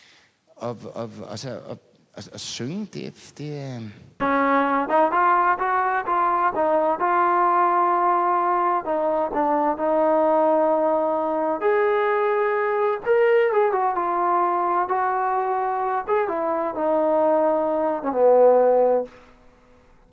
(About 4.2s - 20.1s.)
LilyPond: \new Staff \with { instrumentName = "trombone" } { \time 4/4 \tempo 4 = 129 cis'4. dis'8 f'4 fis'4 | f'4 dis'4 f'2~ | f'2 dis'4 d'4 | dis'1 |
gis'2. ais'4 | gis'8 fis'8 f'2 fis'4~ | fis'4. gis'8 e'4 dis'4~ | dis'4.~ dis'16 cis'16 b2 | }